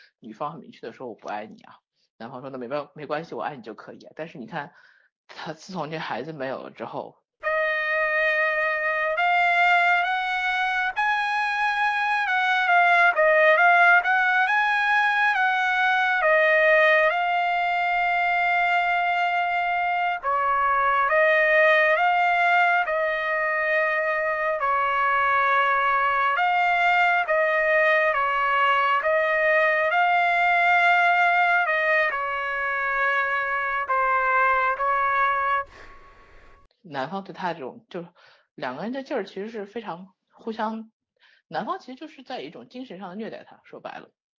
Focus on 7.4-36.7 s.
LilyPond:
\new Staff \with { instrumentName = "trumpet" } { \time 4/4 \tempo 4 = 68 dis''2 f''4 fis''4 | gis''4. fis''8 f''8 dis''8 f''8 fis''8 | gis''4 fis''4 dis''4 f''4~ | f''2~ f''8 cis''4 dis''8~ |
dis''8 f''4 dis''2 cis''8~ | cis''4. f''4 dis''4 cis''8~ | cis''8 dis''4 f''2 dis''8 | cis''2 c''4 cis''4 | }